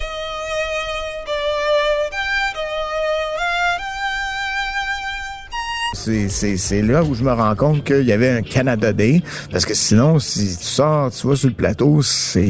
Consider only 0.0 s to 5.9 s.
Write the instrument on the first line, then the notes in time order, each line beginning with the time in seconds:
violin
0.00 D#5
1.26 D5
2.11 G5
2.54 D#5
3.37 F5
3.78 G5
5.51 A#5